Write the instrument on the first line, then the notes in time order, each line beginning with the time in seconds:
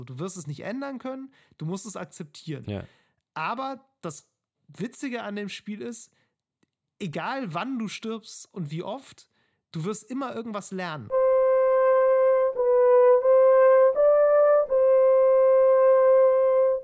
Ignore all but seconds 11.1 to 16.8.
horn
11.10 C5
12.55 B4
13.21 C5
13.95 D5
14.68 C5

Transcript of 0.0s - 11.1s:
Du wirst es nicht ändern können. Du musst es akzeptieren. Ja. Aber das Witzige an dem Spiel ist, egal wann du stirbst und wie oft, du wirst immer irgendwas lernen.